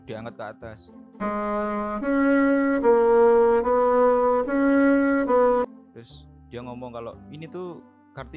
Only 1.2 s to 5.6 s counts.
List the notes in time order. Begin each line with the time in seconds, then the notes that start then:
1.20 G#3
2.00 C#4
2.82 A#3
3.63 B3
4.46 C#4
5.26 B3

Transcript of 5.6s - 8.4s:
Terus dia ngomong kalau ini tuh kartu